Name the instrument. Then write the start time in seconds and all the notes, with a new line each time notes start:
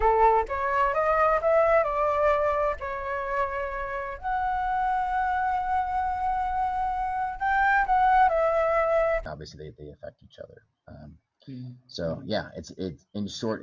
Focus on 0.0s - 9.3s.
flute
0.00 A4
0.48 C#5
0.94 D#5
1.41 E5
1.83 D5
2.79 C#5
4.18 F#5
7.39 G5
7.86 F#5
8.28 E5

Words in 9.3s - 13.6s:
Obviously, they, they affect each other. Um, mm-hmm. So yeah, it's it's in short,